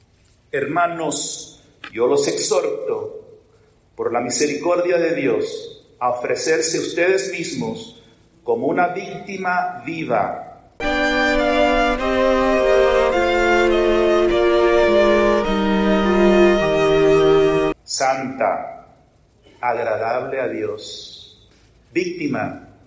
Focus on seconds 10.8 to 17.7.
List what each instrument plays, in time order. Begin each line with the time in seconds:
10.80 cello B3, viola D4, violin D5 G5
11.38 violin F5
11.97 cello C4, viola G4, violin C5 D#5
12.57 cello A#3
13.11 cello A3, viola F4, violin F5
13.70 violin D#5
14.27 cello A#3, violin A#4 D5
14.86 cello G#3
15.43 cello G3, viola D#4, violin D#5
16.03 viola F4
16.59 cello D#3, viola G4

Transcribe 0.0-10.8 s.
Hermanos, yo los exhorto, por la misericordia de Dios, a ofrecerse ustedes mismos como una víctima viva,